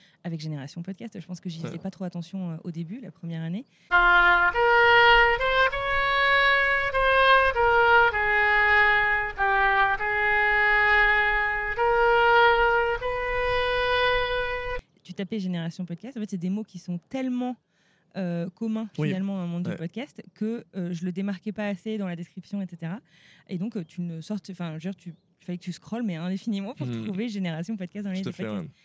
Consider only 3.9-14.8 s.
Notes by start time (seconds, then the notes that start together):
3.91 F4
4.54 A#4
5.39 C5
5.71 C#5
6.92 C5
7.54 A#4
8.11 G#4
9.37 G4
9.98 G#4
11.76 A#4
13.01 B4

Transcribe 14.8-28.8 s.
Tu tapais Génération Podcast. En fait, c'est des mots qui sont tellement euh, communs Oui. finalement dans le monde Ouais. du podcast que euh, je le démarquais pas assez dans la description, etc. Et donc, euh, tu ne sortes. Enfin, je veux dire, tu. Il fallait que tu scrolles, mais indéfiniment, pour Mhm. trouver Génération Podcast dans les podcasts.